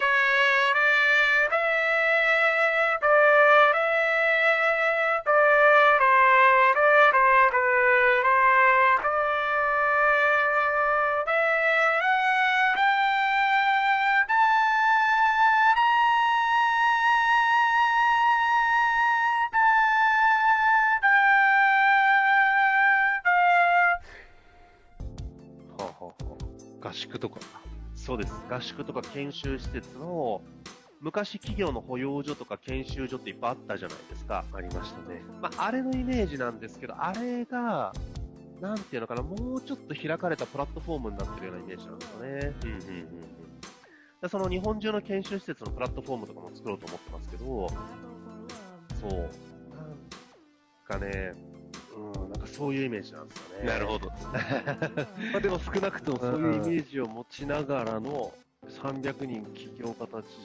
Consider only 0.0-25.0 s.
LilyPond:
\new Staff \with { instrumentName = "trumpet" } { \time 4/4 \tempo 4 = 80 cis''4 d''4 e''2 | d''4 e''2 d''4 | c''4 d''8 c''8 b'4 c''4 | d''2. e''4 |
fis''4 g''2 a''4~ | a''4 ais''2.~ | ais''2 a''2 | g''2. f''4 | }